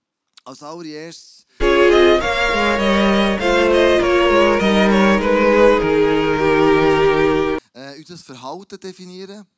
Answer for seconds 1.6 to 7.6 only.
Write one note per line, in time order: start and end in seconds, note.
1.60 1.88 C#4
1.60 2.20 F4
1.60 2.17 G#4
1.60 1.90 C#5
1.89 2.19 C4
1.89 2.20 D#5
2.20 2.52 A#3
2.20 3.40 A#4
2.20 3.40 C#5
2.20 2.79 F5
2.52 2.78 G#3
2.78 3.38 G3
2.78 3.39 D#5
3.39 3.99 A3
3.39 4.61 F4
3.39 3.99 C5
3.39 3.69 F5
3.73 4.02 D#5
3.99 4.29 A#3
3.99 5.49 A#4
3.99 4.59 C#5
4.29 4.59 G#3
4.59 5.18 G3
4.59 7.59 D#4
4.59 4.89 D#5
4.90 5.20 C#5
5.18 5.78 G#3
5.18 5.80 B4
5.50 6.39 G#4
5.80 7.59 D#3
5.80 7.59 A#4
6.39 7.59 G4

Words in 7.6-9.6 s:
äh, unser Verhalten definieren.